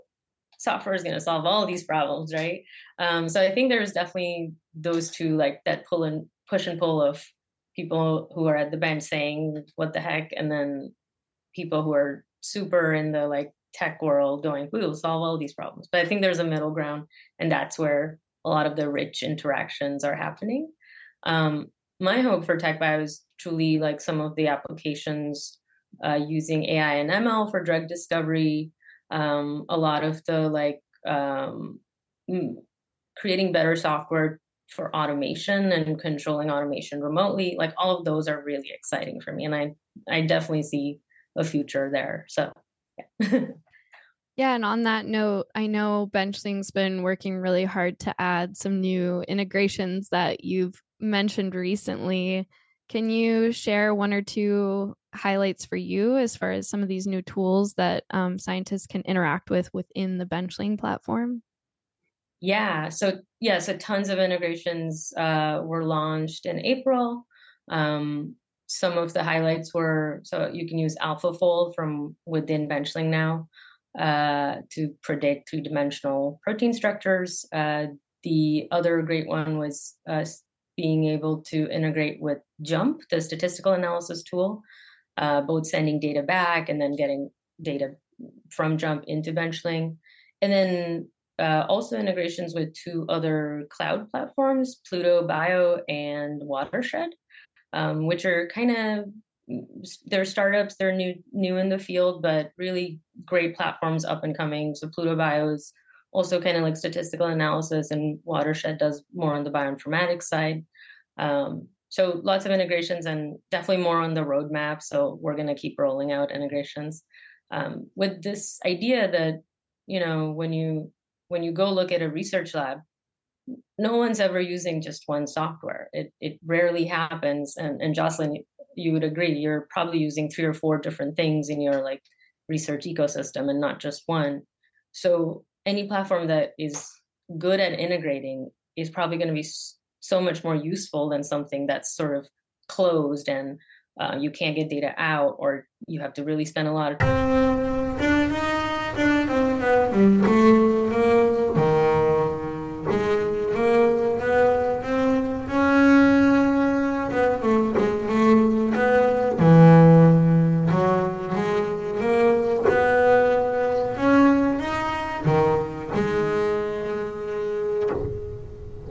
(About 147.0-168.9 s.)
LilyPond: \new Staff \with { instrumentName = "double bass" } { \time 4/4 \tempo 4 = 92 c'4. d'8 dis'4 d'8 c'8 | b8 g8 a4 ais4 dis4~ | dis4 gis4 ais4 b4 | c'4 cis'2~ cis'8 b8 |
a8 gis8 a4 b4 e4~ | e4 fis4 gis4 ais4 | b2 cis'4 dis'4 | dis4 gis2. | }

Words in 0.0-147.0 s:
software is going to solve all these problems right? Um, so i think there's definitely those two like that pull and push and pull of people who are at the bench saying what the heck? And then people who are super in the like tech world going we'll solve all these problems. But i think there's a middle ground and that's where a lot of the rich interactions are happening. Um, my hope for tech bio is truly like some of the applications uh, using ai and ml for drug discovery um, a lot of the like um, creating better software for automation and controlling automation remotely like all of those are really exciting for me and i i definitely see a future there so yeah. and on that note i know benchling's been working really hard to add some new integrations that you've mentioned recently can you share one or two highlights for you as far as some of these new tools that um, scientists can interact with within the benchling platform yeah. So yeah. So tons of integrations uh, were launched in April. Um, some of the highlights were so you can use AlphaFold from within Benchling now uh, to predict three dimensional protein structures. Uh, the other great one was uh, being able to integrate with JMP, the statistical analysis tool, uh, both sending data back and then getting data from JMP into Benchling. And then uh, also integrations with two other cloud platforms, Pluto Bio and Watershed, um, which are kind of they're startups. They're new new in the field, but really great platforms up and coming. So Pluto Bio is also kind of like statistical analysis, and Watershed does more on the bioinformatics side. Um, so lots of integrations and definitely more on the roadmap. So we're going to keep rolling out integrations um, with this idea that you know when you when you go look at a research lab, no one's ever using just one software. It it rarely happens. And and Jocelyn, you would agree, you're probably using three or four different things in your like research ecosystem and not just one. So any platform that is good at integrating is probably going to be so much more useful than something that's sort of closed and uh, you can't get data out or you have to really spend a lot of